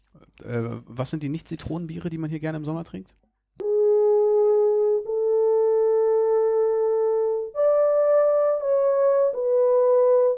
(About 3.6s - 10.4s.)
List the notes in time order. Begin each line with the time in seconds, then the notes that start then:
3.60 G#4
5.05 A4
7.54 D5
8.61 C#5
9.33 B4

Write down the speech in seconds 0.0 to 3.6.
äh, was sind die Nicht-Zitronenbiere, die man hier gerne im Sommer trinkt?